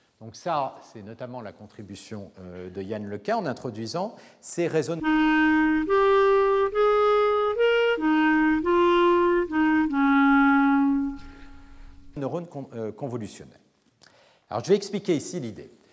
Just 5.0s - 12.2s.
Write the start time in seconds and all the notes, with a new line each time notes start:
5.00 D#4
5.86 G4
6.72 G#4
7.56 A#4
7.97 D#4
8.62 F4
9.47 D#4
9.88 C#4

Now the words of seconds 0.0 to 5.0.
Donc ça, c'est notamment la contribution euh, de Yann Lequin en introduisant ces réseaux de